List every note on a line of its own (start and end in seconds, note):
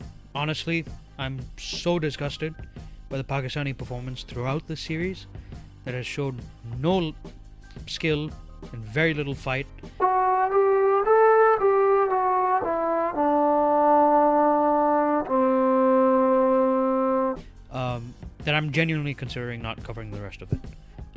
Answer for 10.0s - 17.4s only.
10.00 10.51 F#4
10.51 11.03 G4
11.05 11.57 A4
11.59 12.09 G4
12.09 12.62 F#4
12.63 13.14 E4
13.14 15.25 D4
15.26 17.36 C4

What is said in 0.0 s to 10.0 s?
Honestly, I'm so disgusted by the Pakistani performance throughout the series that has showed no skill and very little fight